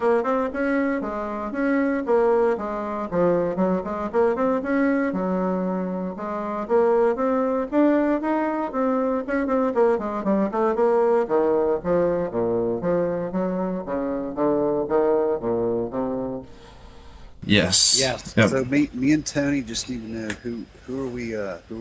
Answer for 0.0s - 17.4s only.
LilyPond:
\new Staff \with { instrumentName = "bassoon" } { \time 4/4 \tempo 4 = 117 ais8 c'8 cis'4 gis4 cis'4 | ais4 gis4 f4 fis8 gis8 | ais8 c'8 cis'4 fis2 | gis4 ais4 c'4 d'4 |
dis'4 c'4 cis'8 c'8 ais8 gis8 | g8 a8 ais4 dis4 f4 | ais,4 f4 fis4 cis4 | d4 dis4 ais,4 c4 | }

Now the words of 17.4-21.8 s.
yes, Yes. Yep. So me, me and Tony just need to know who who are we uh who